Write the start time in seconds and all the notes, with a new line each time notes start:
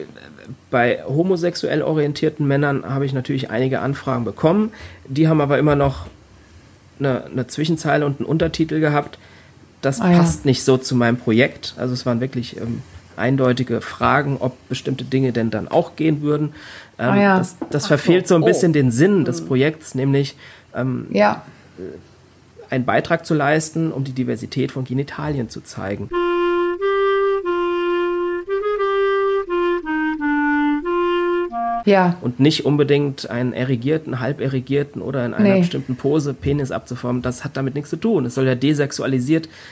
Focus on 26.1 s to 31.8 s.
26.11 F4
26.78 G4
27.42 F4
28.46 G4
28.61 G#4
28.77 G4
29.46 F4
29.82 D#4
30.17 D4
30.82 F4
31.49 A#3